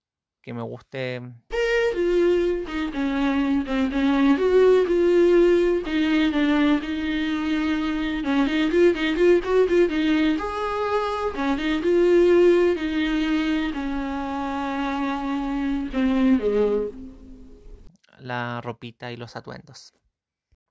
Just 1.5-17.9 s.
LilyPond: \new Staff \with { instrumentName = "viola" } { \time 4/4 \tempo 4 = 125 ais'4 f'4. dis'8 cis'4~ | cis'8 c'8 cis'4 fis'4 f'4~ | f'4 dis'4 d'4 dis'4~ | dis'2 cis'8 dis'8 f'8 dis'8 |
f'8 fis'8 f'8 dis'4 gis'4.~ | gis'8 cis'8 dis'8 f'2 dis'8~ | dis'4. cis'2~ cis'8~ | cis'2 c'4 gis4 | }